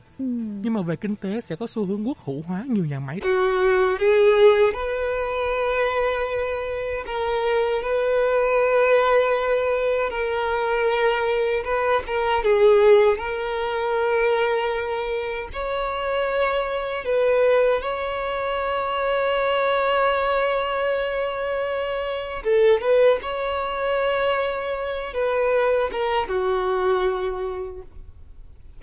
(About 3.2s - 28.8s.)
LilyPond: \new Staff \with { instrumentName = "violin" } { \time 4/4 \tempo 4 = 78 fis'4 gis'4 b'2~ | b'4 ais'4 b'2~ | b'4 ais'2 b'8 ais'8 | gis'4 ais'2. |
cis''2 b'4 cis''4~ | cis''1~ | cis''4 a'8 b'8 cis''2~ | cis''8 b'4 ais'8 fis'2 | }